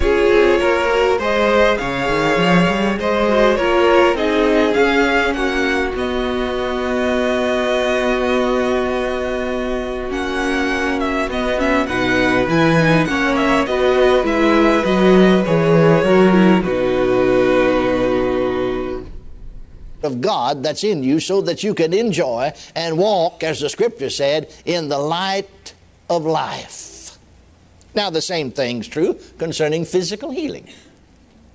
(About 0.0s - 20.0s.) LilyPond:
<<
  \new Staff \with { instrumentName = "violin" } { \time 4/4 \tempo 4 = 101 cis''2 dis''4 f''4~ | f''4 dis''4 cis''4 dis''4 | f''4 fis''4 dis''2~ | dis''1~ |
dis''4 fis''4. e''8 dis''8 e''8 | fis''4 gis''4 fis''8 e''8 dis''4 | e''4 dis''4 cis''2 | b'1 | }
  \new Staff \with { instrumentName = "violin" } { \time 4/4 gis'4 ais'4 c''4 cis''4~ | cis''4 c''4 ais'4 gis'4~ | gis'4 fis'2.~ | fis'1~ |
fis'1 | b'2 cis''4 b'4~ | b'2. ais'4 | fis'1 | }
  \new Staff \with { instrumentName = "viola" } { \time 4/4 f'4. fis'8 gis'2~ | gis'4. fis'8 f'4 dis'4 | cis'2 b2~ | b1~ |
b4 cis'2 b8 cis'8 | dis'4 e'8 dis'8 cis'4 fis'4 | e'4 fis'4 gis'4 fis'8 e'8 | dis'1 | }
  \new Staff \with { instrumentName = "cello" } { \time 4/4 cis'8 c'8 ais4 gis4 cis8 dis8 | f8 g8 gis4 ais4 c'4 | cis'4 ais4 b2~ | b1~ |
b4 ais2 b4 | b,4 e4 ais4 b4 | gis4 fis4 e4 fis4 | b,1 | }
>>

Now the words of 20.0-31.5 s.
of God that's in you so that you can enjoy and walk, as the Scripture said, in the light of life. Now, the same thing's true concerning physical healing.